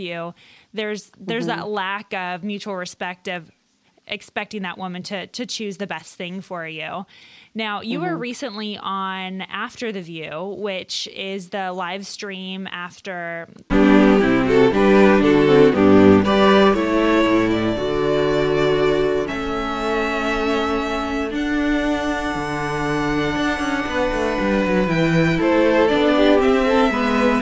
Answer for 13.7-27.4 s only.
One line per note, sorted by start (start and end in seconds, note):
13.70 14.21 G3
13.70 14.21 B3
13.70 14.19 D4
13.70 14.48 G4
14.19 14.71 C3
14.19 14.71 C4
14.19 14.44 E4
14.44 14.70 F#4
14.44 14.73 A4
14.71 15.21 G3
14.71 15.47 D4
14.71 15.23 G4
14.71 15.21 B4
15.21 15.71 D3
15.21 15.76 F#4
15.21 15.72 A4
15.47 15.72 C4
15.72 16.24 G2
15.72 16.23 B3
15.72 16.23 D4
15.72 16.25 G4
16.23 16.74 G3
16.23 16.74 G4
16.23 16.74 B4
16.23 16.73 D5
16.73 17.25 A3
16.73 17.76 E4
16.73 23.85 A4
16.73 17.50 C#5
17.26 17.76 A2
17.50 19.27 D5
17.76 19.28 D3
17.76 19.25 F#4
19.25 21.33 A3
19.25 21.28 C#4
19.25 21.30 E5
21.30 24.86 D4
21.30 22.35 D4
21.30 24.88 F#5
22.35 23.35 D3
23.35 23.59 D4
23.59 23.84 C#4
23.86 24.11 B3
23.86 25.37 B4
24.12 24.37 A3
24.40 24.65 G3
24.65 24.87 F#3
24.87 25.38 E3
24.87 25.88 E4
24.87 25.39 G5
25.37 25.91 A3
25.37 26.13 A4
25.37 25.88 C5
25.88 26.44 B3
25.88 26.39 D4
25.88 26.38 D5
26.16 26.65 G4
26.39 26.90 C4
26.39 26.89 C4
26.39 27.41 E5
26.65 26.91 A4
26.89 27.40 G#3
26.89 27.41 B3
26.89 27.41 B4